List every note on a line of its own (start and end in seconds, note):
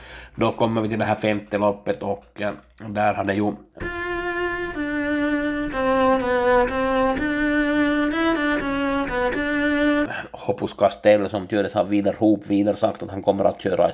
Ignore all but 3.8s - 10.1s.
3.82 4.74 F4
4.74 5.70 D4
5.72 6.20 C4
6.20 6.68 B3
6.68 7.16 C4
7.18 8.11 D4
8.11 8.35 E4
8.35 8.59 D4
8.60 9.08 C#4
9.08 9.32 B3
9.34 10.06 D4